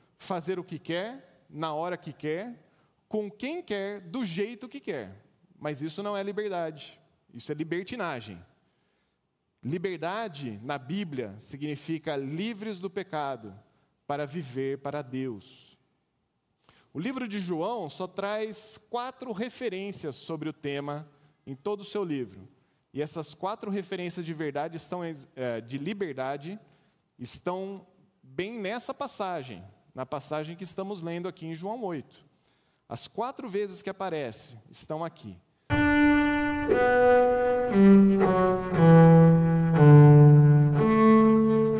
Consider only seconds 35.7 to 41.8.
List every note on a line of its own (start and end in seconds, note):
35.70 36.69 D4
36.72 37.71 B3
37.71 38.21 G3
38.25 38.76 F#3
38.76 39.77 E3
39.77 40.78 D3
40.78 41.79 A3